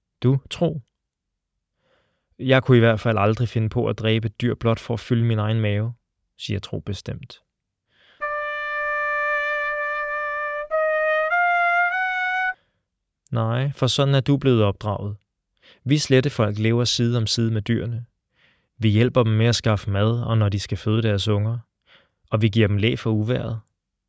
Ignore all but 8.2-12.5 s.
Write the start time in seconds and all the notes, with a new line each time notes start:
8.20 D5
10.70 D#5
11.30 F5
11.90 F#5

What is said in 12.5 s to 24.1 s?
Nej, for sådan er du blevet opdraget. Vi slette folk lever side om side med dyrene. Vi hjælper dem med at skaffe mad, og når de skal føde deres unger. Og vi giver dem læ for uværet.